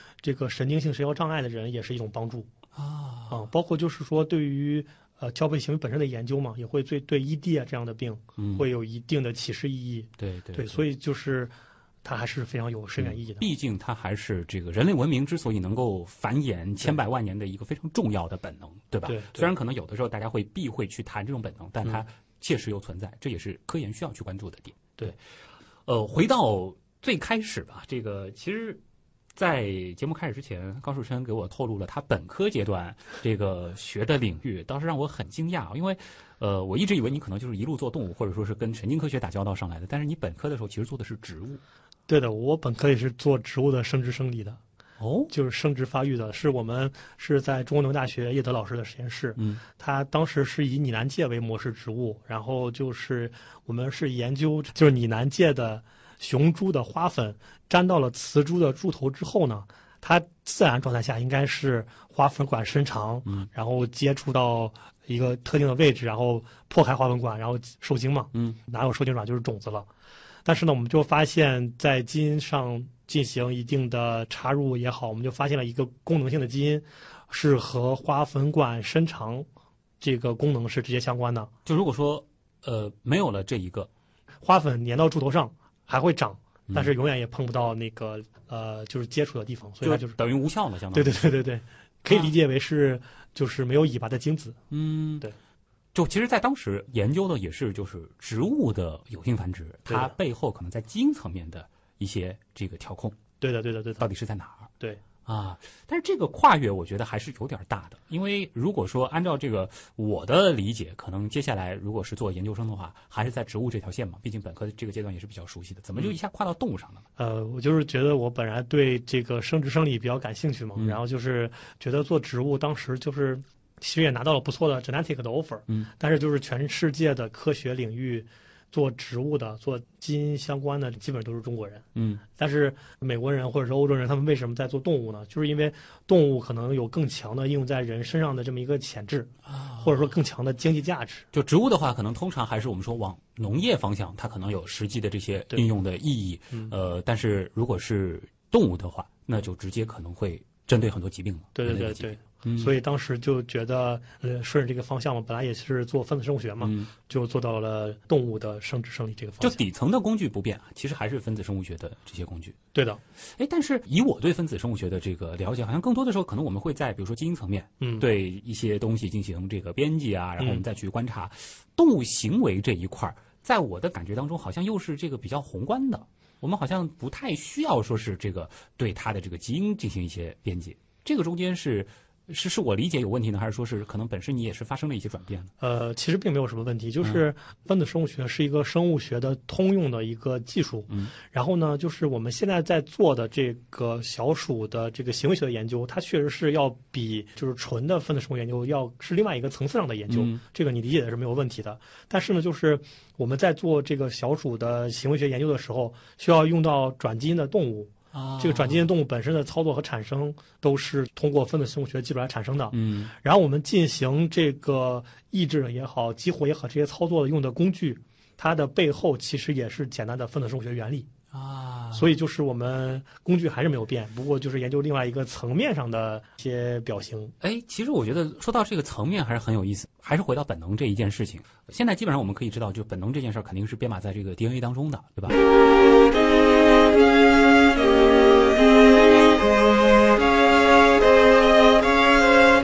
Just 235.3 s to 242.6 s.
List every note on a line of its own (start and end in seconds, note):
235.30 236.12 A#3
235.30 236.12 C#4
235.30 236.11 G4
235.30 236.11 A#4
236.11 236.93 C4
236.11 236.93 D#4
236.11 237.73 G#4
236.11 236.94 D#5
236.93 238.55 C#4
236.93 237.74 C#4
236.99 237.76 F5
237.76 238.57 A#3
237.76 238.58 G4
237.76 240.19 D#5
238.56 239.37 C4
238.56 238.97 C4
238.56 239.38 G#4
238.97 239.37 D#4
239.37 240.17 G#3
239.37 242.62 G#4
239.37 240.19 C5
240.17 240.98 C#4
240.17 241.00 C#5
240.17 241.00 F5
241.00 241.84 C4
241.00 241.40 C5
241.00 241.81 D#5
241.40 241.81 D#5
241.81 242.63 C#4
241.81 242.20 C#5
241.81 242.62 F5
242.20 242.60 C5